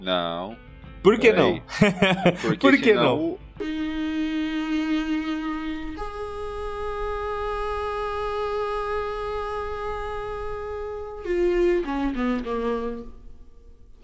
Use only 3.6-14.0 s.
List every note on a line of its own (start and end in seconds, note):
3.60 5.95 D#4
5.97 11.25 G#4
11.25 11.84 F4
11.84 12.13 C#4
12.15 12.44 B3
12.44 13.03 A#3